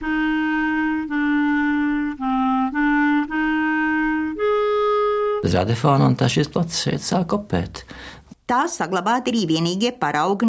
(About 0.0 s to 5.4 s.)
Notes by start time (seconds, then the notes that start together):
0.01 D#4
1.07 D4
2.18 C4
2.71 D4
3.27 D#4
4.35 G#4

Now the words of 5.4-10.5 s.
uz radiofonu, un tā šīs plats šeit sāk opēt. Tā saglabāti arī vienīgie paraugi